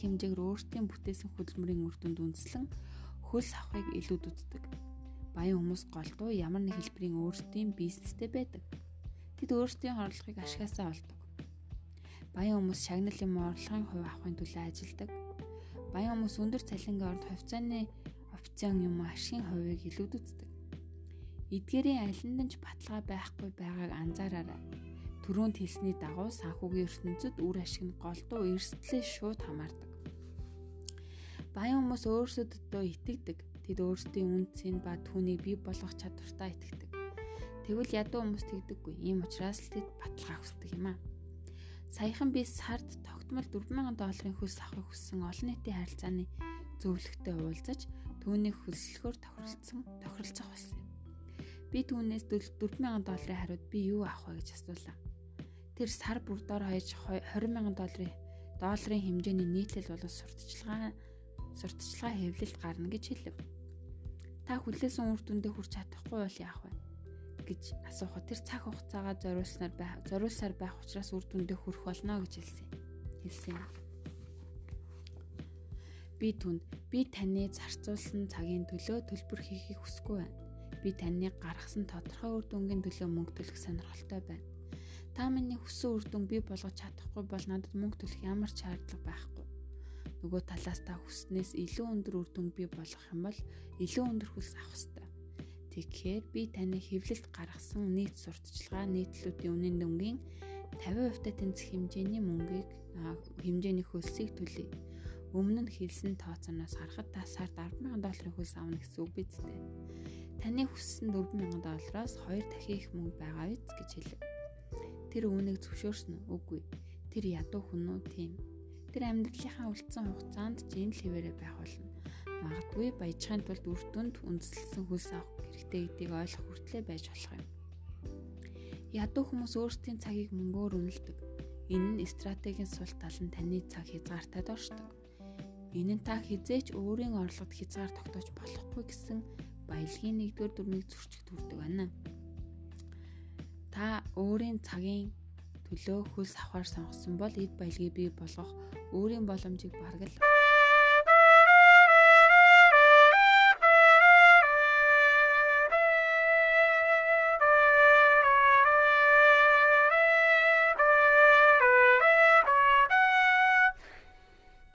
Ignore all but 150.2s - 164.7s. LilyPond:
\new Staff \with { instrumentName = "trumpet" } { \time 4/4 \tempo 4 = 142 d''2 e''4 f''4 | e''4 f''4 d''4 g''4 | e''4 f''4 d''2~ | d''4 e''2.~ |
e''4 d''2 cis''4 | d''2. e''4~ | e''4 d''2 b'4 | e''4 cis''4 fis''2 | }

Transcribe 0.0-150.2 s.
хэмжээгээр өөртөө бүтээсэн хөдөлмөрийн үр дүнд үндэслэн хөлс авахыг илүүд үздэг. Баян хүмүүс голдуу ямар нэг хэлбэрийн өөртөө бизнестэй байдаг. Тэд өөрсдийн орлогыг ашигаасаа олдог. Баян хүмүүс шагнал юм орлогын хувь авахын төлөө ажилладаг. Баян хүмүүс өндөр цалингийн орд хувьцааны опцион юм ашигын хувийг илүүд үздэг. Эдгээрийн алинд нь ч баталгаа байхгүй байгааг анзаараарай Төрөнд хэлсний дагуу санхүүгийн ертөнцид үр ашиг нь голдуу эрсдлээ шууд хамаардаг. Баян хүмүүс өөрсдөдөө итгэдэг. Тэд өөрсдийн үн цэн ба түүнийг бий болгох чадвартай итгэдэг. Тэгвэл ядуу хүмүүс тэгдэггүй. Ийм учраас л тэд баталгаа хүсдэг юм аа. Саяхан би сард тогтмол 4000 долларын хөлс авахыг хүссэн олон нийтийн харилцааны зөвлөгтэй уулзаж түүнийг хөлслөхөөр тохиролцсон тохиролцох болсон юм. Би түүнээс 4000 долларын хариуд би юу авах вэ гэж асуулаа тэр сар бүр дор хаяж 20 сая долларын долларын хэмжээний нийтлэл болон сурталчилгаа сурталчилгаа хэвлэлд гарна гэж хэлв. Та хүлээсэн үр дүндээ хүрч чадахгүй бол яах вэ? гэж асуухад тэр цаг хугацаагаа зориулснаар байх зориулсаар байх учраас үр дүндээ хүрэх болно гэж хэлсэн. Хэлсэн. Би түнд би таны зарцуулсан цагийн төлөө төлбөр хийхийг хүсэхгүй байна. Би таны гаргасан тодорхой үр дүнгийн төлөө мөнгө төлөх сонирхолтой байна. Та миний хүссэн үр дүн бий болгож чадахгүй бол надад мөнгө төлөх ямар ч шаардлага байхгүй. Нөгөө талаас та хүснээс илүү өндөр үр дүн бий болгох юм бол илүү өндөр хөлс авах ёстой. Тэгэхээр би таны хэвлэлд гаргасан нийт сурталчилгаа нийтлүүдийн үнийн дүнгийн 50% та тэнцэх хэмжээний мөнгийг хэмжээний хөлсийг төлье. Өмнө нь хэлсэн тооцооноос харахад та сард 100000 долларын хөлс авна гэсэн үг биз дээ. Таны хүссэн 4000 доллароос 2 дахин их мөнгө байгаа биз гэж хэлв. Тэр үүнийг зөвшөөрсөн? Үгүй. Тэр ядуу хүн үү? Тийм. Тэр амьдралынхаа үлдсэн хугацаанд жин л хэвээрээ байх болно. Магадгүй баяжхын тулд үр дүнд үндэслэсэн хөлс авах хэрэгтэй гэдгийг ойлгох хүртлээр байж болох юм. Ядуу хүмүүс өөрсдийн цагийг мөнгөөр үнэлдэг. Энэ нь стратегийн сул тал нь таны цаг хязгаартай доршдог. Энэ нь та хизээч өөрийн орлогод хязгаар тогтоож болохгүй гэсэн баялагын нэгдүгээр дүрмийг зөрчиж төрдөг байна. Та өөрийн цагийн төлөө хөлс авахар сонгосон бол эд баялагийг бий болгох өөрийн боломжийг бараг л